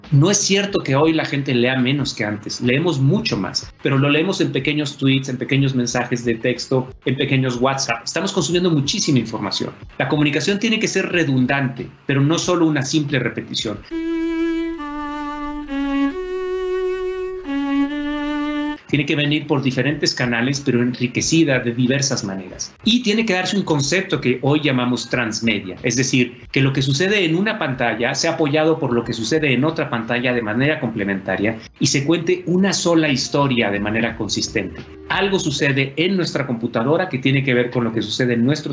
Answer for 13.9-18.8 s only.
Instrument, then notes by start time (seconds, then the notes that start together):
viola
13.91 E4
14.78 D4
15.68 C#4
16.11 F#4
17.45 C#4
17.89 D4